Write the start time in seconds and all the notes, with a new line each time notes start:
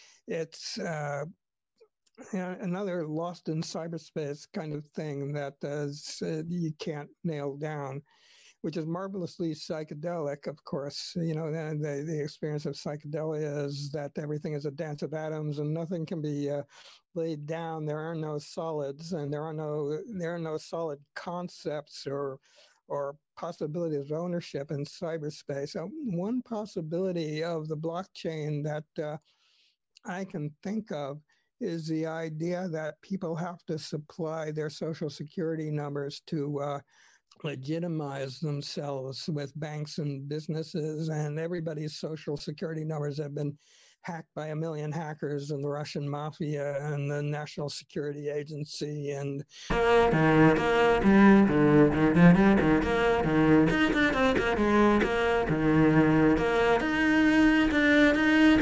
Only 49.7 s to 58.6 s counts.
49.70 A#3
50.12 D#3
50.57 A#3
51.03 G3
51.48 D3
51.93 D#3
52.15 F3
52.35 G3
52.60 D#3
52.82 A#3
53.24 D#3
53.70 D#4
53.93 D4
54.13 C4
54.38 A#3
54.56 G#3
55.03 A#3
55.49 D#3
56.37 A#3
56.80 D#4
57.71 D4
58.14 D#4